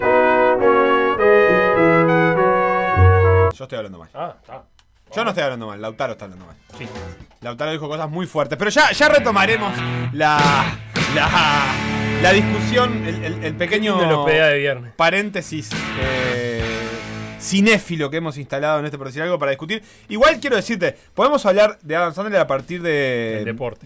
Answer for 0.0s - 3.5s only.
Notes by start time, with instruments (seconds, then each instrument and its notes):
0.00 tuba B3, trombone D#4, horn F#4, trumpet B4
0.59 tuba A#3, trombone C#4, trumpet C#5
1.16 tuba G#3, trombone G#4, horn B4, trumpet D#5
1.48 tuba F#3
1.75 tuba E3, trumpet E5
2.07 trumpet F#5
2.34 tuba F#3, trombone F#4, trumpet C#5
2.94 tuba F#2, horn A#4
3.23 trombone E4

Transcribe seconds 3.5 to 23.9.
Yo estoy hablando mal. Ah, está. Yo no estoy hablando mal, Lautaro está hablando mal. Sí. Lautaro dijo cosas muy fuertes. Pero ya, ya retomaremos la, la, la discusión, el, el- el pequeño de paréntesis eh, cinéfilo que hemos instalado en este por decir algo para discutir. Igual quiero decirte, podemos hablar de Adam Sandler a partir de, deporte.